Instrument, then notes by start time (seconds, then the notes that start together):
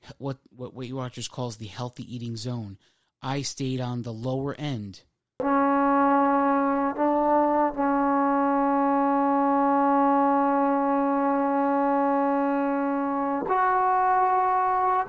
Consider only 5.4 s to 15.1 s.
trombone
5.40 C#4
6.95 D4
7.73 C#4
13.48 F#4